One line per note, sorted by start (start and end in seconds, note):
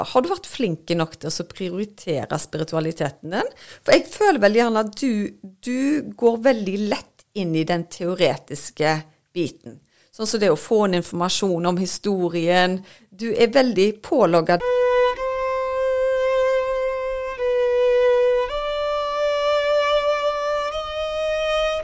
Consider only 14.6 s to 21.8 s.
14.60 15.16 B4
15.16 17.37 C5
17.37 18.48 B4
18.49 20.71 D5
20.71 21.82 D#5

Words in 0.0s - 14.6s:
har du vært flink nok til å prioritere spiritualiteten din? For jeg føler veldig gjerne at du, du går veldig lett inn i den teoretiske biten. Sånn som det å få en informasjon om historien. Du er veldig pålogga